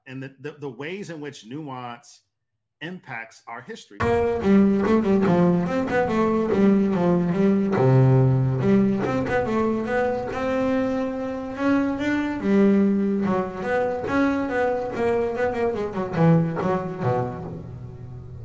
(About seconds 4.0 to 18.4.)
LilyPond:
\new Staff \with { instrumentName = "double bass" } { \time 4/4 \tempo 4 = 143 ais4 g4 a8 g8 f4 | c'8 b8 a4 g4 f4 | g4 c2 g4 | c'8 b8 a4 b4 c'4~ |
c'2 cis'4 d'4 | g2 fis4 b4 | cis'4 b4 ais4 b8 ais8 | gis8 fis8 e4 fis4 b,4 | }